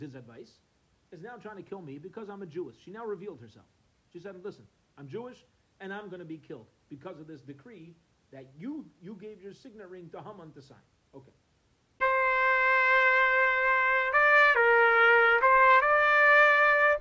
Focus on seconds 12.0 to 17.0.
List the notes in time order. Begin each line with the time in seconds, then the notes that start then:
12.00 C5
14.12 D5
14.55 A#4
15.41 C5
15.81 D5